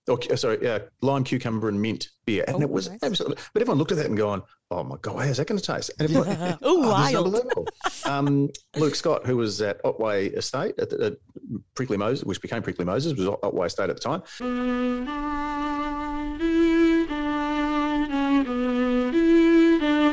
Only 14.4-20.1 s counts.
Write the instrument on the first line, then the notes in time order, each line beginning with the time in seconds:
viola
14.40 B3
15.06 D4
16.39 E4
17.08 D4
18.09 C#4
18.45 B3
19.12 E4
19.80 D4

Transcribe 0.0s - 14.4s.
Or, sorry, uh, lime, cucumber, and mint beer, and Oh, it was nice. absolutely. But everyone looked at that and gone, "Oh my god, how's that going to taste?" And everyone, Ooh, "Oh, wild." unbelievable." um, Luke Scott, who was at Otway Estate at, the, at Prickly Moses, which became Prickly Moses, was Otway Estate at the time,